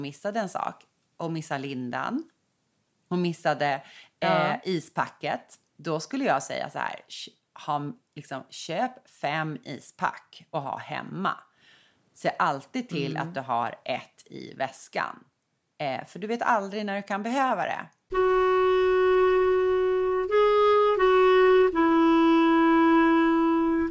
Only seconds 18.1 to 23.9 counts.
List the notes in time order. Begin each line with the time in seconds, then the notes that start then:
18.12 F#4
20.29 G#4
20.97 F#4
21.72 E4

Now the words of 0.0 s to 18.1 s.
missade en sak. Hon missade lindan. Hon missade Ja. eh, ispacket. Då skulle jag säga så här. Ha, liksom, köp fem ispack och ha hemma. Se alltid till Mm. att du har ett i väskan. Eh, för du vet aldrig när du kan behöva det.